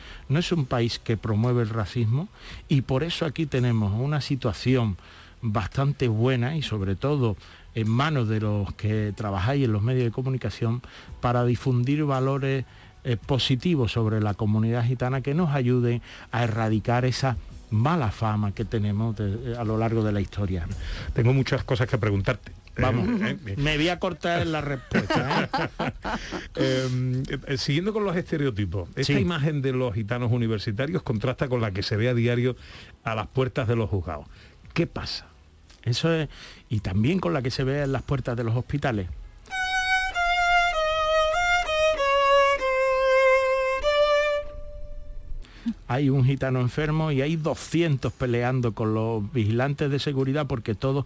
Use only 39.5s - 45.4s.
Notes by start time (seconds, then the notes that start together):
39.50 F#5
40.14 F5
40.72 D#5
41.33 F5
41.65 D#5
41.97 C#5
42.59 C5
43.82 D5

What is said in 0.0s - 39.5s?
no es un país que promueve el racismo y por eso aquí tenemos una situación bastante buena y sobre todo en manos de los que trabajáis en los medios de comunicación para difundir valores eh, positivos sobre la comunidad gitana que nos ayuden a erradicar esa mala fama que tenemos de- a lo largo de la historia. Tengo muchas cosas que preguntarte. Vamos, Eh, eh, me voy a cortar la respuesta. ¿eh? Eh, eh, siguiendo con los estereotipos, esta Sí. imagen de los gitanos universitarios contrasta con la que se ve a diario a las puertas de los juzgados. ¿Qué pasa? Eso es, y también con la que se ve en las puertas de los hospitales.